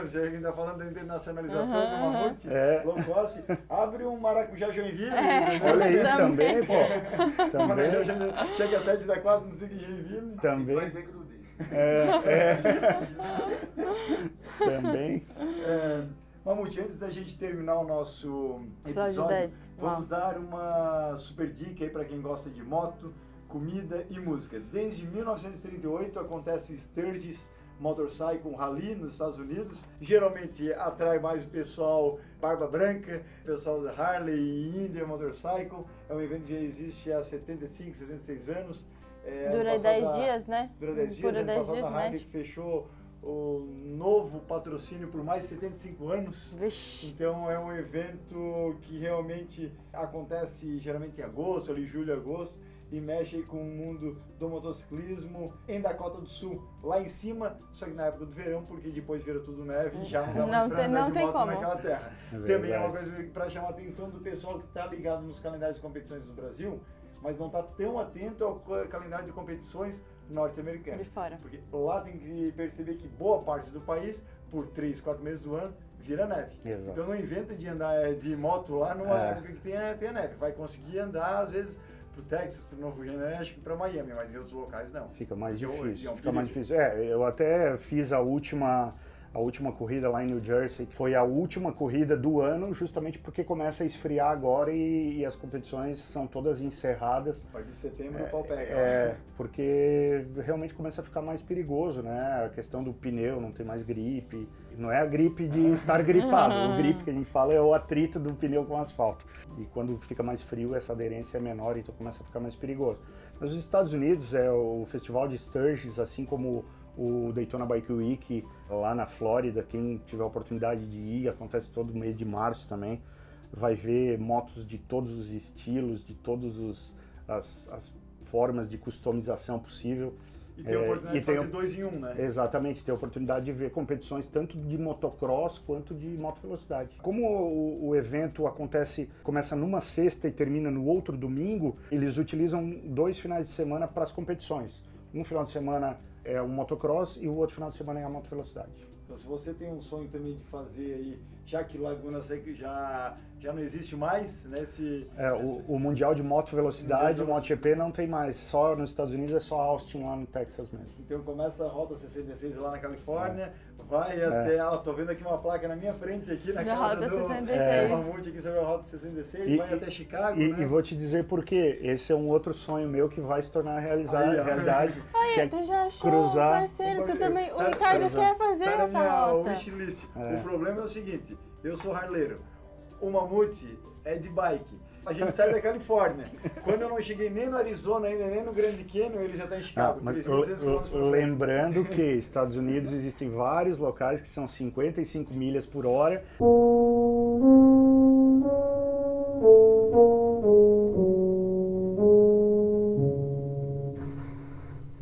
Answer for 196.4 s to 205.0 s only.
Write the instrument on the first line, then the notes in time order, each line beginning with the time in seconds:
tuba
196.40 A#3
197.40 C4
198.41 C#4
199.41 A3
199.92 A#3
200.41 G#3
200.95 F#3
201.97 G#3
202.96 C#3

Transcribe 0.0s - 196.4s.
Você ainda está falando da internacionalização Aham, do mamute, É. low cost, abre um maracujá Joinville. É. entendeu? Olha aí, Também. também, pô. Também. Chega a 7 da 4, não sei que Joinville. Vai Também. ver grude. É, é. Também. É, Mamute, antes da gente terminar o nosso Episódio episódio, 10. vamos dar uma super dica aí para quem gosta de moto, comida e música. Desde 1938 acontece o Sturgis Motorcycle Rally nos Estados Unidos. Geralmente atrai mais o pessoal barba branca, pessoal da Harley e Indian Motorcycle. É um evento que já existe há 75, 76 anos. É, Dura passado 10 a- dias, né? Dura 10 dias, Dura ano 10 passado dias, a Harley médio. fechou o novo patrocínio por mais de 75 anos. Vixe. Então é um evento que realmente acontece geralmente em agosto, ali julho, agosto, e mexe aí com o mundo do motociclismo em Dakota do Sul, lá em cima, só que na época do verão, porque depois vira tudo neve e já não dá mais pra tem- andar não de tem moto como. naquela terra. É Também é uma coisa para chamar a atenção do pessoal que está ligado nos calendários de competições no Brasil, mas não está tão atento ao calendário de competições norte-americano. De fora. Porque lá tem que perceber que boa parte do país, por 3, 4 meses do ano, vira neve. Exato. Então não inventa de andar eh, de moto lá numa É. época que tenha, tenha neve. Vai conseguir andar, às vezes, pro Texas, pro Novo México, para Miami, mas em outros locais não. Fica mais Porque é difícil. é um Fica mais difícil. É, eu até fiz a última a última corrida lá em New Jersey, que foi a última corrida do ano, justamente porque começa a esfriar agora e, e as competições são todas encerradas. A partir de setembro o pau pega. É, porque realmente começa a ficar mais perigoso, né? A questão do pneu, não tem mais gripe. Não é a gripe de estar gripado, o gripe que a gente fala é o atrito do pneu com o asfalto. E quando fica mais frio, essa aderência é menor, então começa a ficar mais perigoso. Nos Estados Unidos, é o Festival de Sturgis, assim como o Daytona Bike Week lá na Flórida, quem tiver a oportunidade de ir, acontece todo mês de março também, vai ver motos de todos os estilos, de todas as, as formas de customização possível. E tem a oportunidade é, de fazer dois em um, né? Exatamente, tem a oportunidade de ver competições tanto de motocross quanto de moto velocidade. Como o, o, evento acontece, começa numa sexta e termina no outro domingo, eles utilizam dois finais de semana para as competições. Um final de semana é o motocross e o outro final de semana é a moto velocidade. Então, se você tem um sonho também de fazer aí, já que Laguna Seca já, já não existe mais, né? Se, é, o, o, Mundial de Moto Velocidade, o MotoGP não tem mais. Só nos Estados Unidos é só Austin lá no Texas mesmo. Então começa a Rota 66 lá na Califórnia, é. vai é. até. Ó, tô vendo aqui uma placa na minha frente, aqui na da casa Rota do 66. É. Mamute aqui sobre a Rota 66, e, vai até Chicago. E, né? e vou te dizer por quê. Esse é um outro sonho meu que vai se tornar realizar, Aí, realidade. Olha, é tu já achou cruzar, parceiro, tu também. O tá, Ricardo tá, quer fazer tá essa rota. Wishlist. É. O problema é o seguinte: eu sou harleiro, o Mamute é de bike. A gente sai da Califórnia. Quando eu não cheguei nem no Arizona ainda, nem no Grande Canyon, ele já está em Chicago. Ah, mas, lembrando que Estados Unidos existem vários locais que são 55 milhas por hora